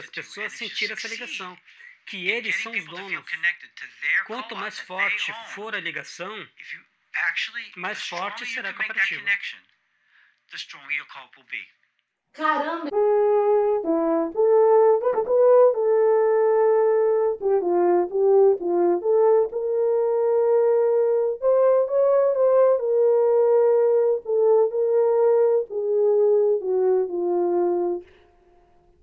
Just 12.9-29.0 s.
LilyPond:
\new Staff \with { instrumentName = "horn" } { \time 4/4 \tempo 4 = 127 gis'2 e'4 a'4~ | a'8 b'16 a'16 b'4 a'2~ | a'4. g'8 f'4 g'4 | f'4 a'4 ais'2~ |
ais'2 c''4 cis''4 | c''4 ais'2. | a'4 ais'2 gis'4~ | gis'4 fis'4 f'2 | }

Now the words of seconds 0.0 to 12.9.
as pessoas sentir essa ligação que eles são os donos. Quanto mais forte for a ligação, mais forte será a cooperativa. Caramba,